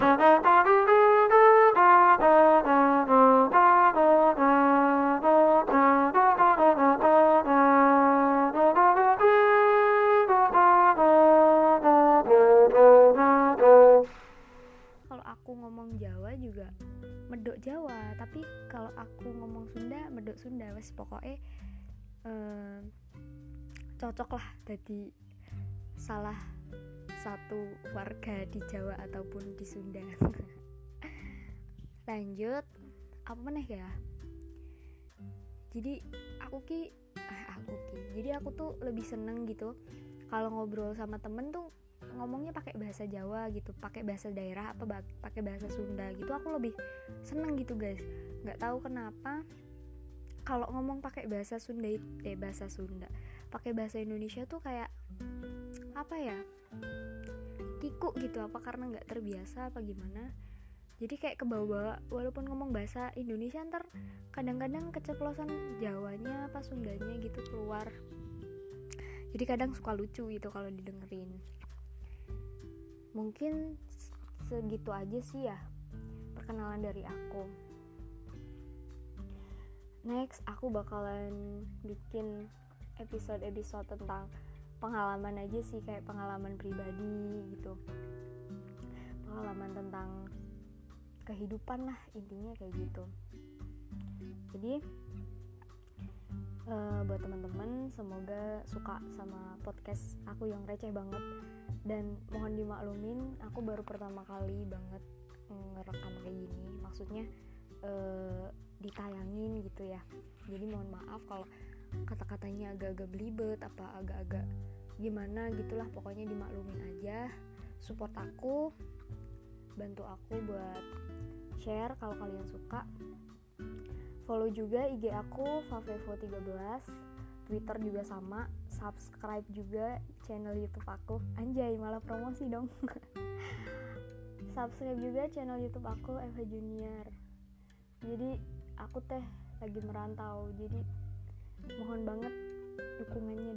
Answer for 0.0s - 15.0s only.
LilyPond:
\new Staff \with { instrumentName = "trombone" } { \time 4/4 \tempo 4 = 137 cis'8 dis'8 f'8 g'8 gis'4 a'4 | f'4 dis'4 cis'4 c'4 | f'4 dis'4 cis'2 | dis'4 cis'4 fis'8 f'8 dis'8 cis'8 |
dis'4 cis'2~ cis'8 dis'8 | f'8 fis'8 gis'2~ gis'8 fis'8 | f'4 dis'2 d'4 | ais4 b4 cis'4 b4 | }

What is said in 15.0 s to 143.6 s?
kalau aku ngomong Jawa juga medok Jawa tapi kalau aku ngomong Sunda medok Sunda wes pokoknya eh, cocok lah jadi salah satu warga di Jawa ataupun di Sunda. Lanjut apa meneh ya? Jadi aku ki eh, aku ki. Jadi aku tuh lebih seneng gitu kalau ngobrol sama temen tuh ngomongnya pakai bahasa Jawa gitu pakai bahasa daerah apa pakai bahasa Sunda gitu aku lebih seneng gitu guys. Nggak tahu kenapa kalau ngomong pakai bahasa Sunda eh bahasa Sunda pakai bahasa Indonesia tuh kayak apa ya kiku gitu apa karena nggak terbiasa apa gimana. Jadi kayak ke bawah walaupun ngomong bahasa Indonesia ntar kadang-kadang keceplosan Jawanya apa Sundanya gitu keluar. Jadi kadang suka lucu gitu kalau didengerin. Mungkin segitu aja sih ya perkenalan dari aku. Next aku bakalan bikin episode-episode tentang pengalaman aja sih kayak pengalaman pribadi gitu. Pengalaman tentang kehidupan lah intinya kayak gitu. Jadi uh, buat teman-teman semoga suka sama podcast aku yang receh banget. Dan mohon dimaklumin aku baru pertama kali banget ngerekam kayak gini. Maksudnya uh, ditayangin gitu ya. Jadi mohon maaf kalau kata-katanya agak-agak belibet apa agak-agak gimana gitulah pokoknya dimaklumin aja. Support aku bantu aku buat share kalau kalian suka. Follow juga IG aku favevo13 Twitter juga sama subscribe juga channel YouTube aku. Anjay malah promosi dong. Subscribe juga channel YouTube aku Eva Junior. Jadi aku teh lagi merantau jadi mohon banget dukungannya